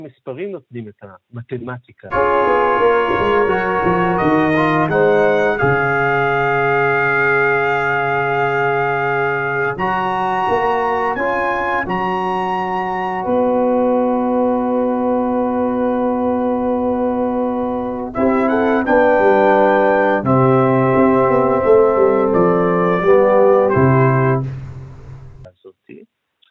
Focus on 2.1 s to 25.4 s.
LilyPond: <<
  \new Staff \with { instrumentName = "trumpet" } { \time 4/4 \tempo 4 = 86 cis''2. dis''4 | fis''4 f''2.~ | f''2. ais''4~ | ais''4 gis''4 ais''2 |
dis''1~ | dis''2. e''8 fis''8 | g''2 e''2~ | e''4 d''2 c''4 | }
  \new Staff \with { instrumentName = "horn" } { \time 4/4 gis'4 ais'2. | c''4 cis''2.~ | cis''1~ | cis''1 |
b'1~ | b'2. g'8 a'8 | b'2 g'2 | a'2 g'2 | }
  \new Staff \with { instrumentName = "trombone" } { \time 4/4 f'2 fis'4. f'8 | dis'4 gis'2.~ | gis'2. fis'4~ | fis'4 f'4 fis'2~ |
fis'1~ | fis'2. e'4 | d'2 c'2~ | c'2 b4 e'4 | }
  \new Staff \with { instrumentName = "tuba" } { \time 4/4 cis'8 b8 ais8 gis8 fis8 f8 dis4 | gis4 cis2.~ | cis2. fis4 | ais4 cis'4 fis2 |
b1~ | b2. c'4 | b8 g4. c4 c'8 b8 | a8 g8 f4 g4 c4 | }
>>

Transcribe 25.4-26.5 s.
הזאת, יש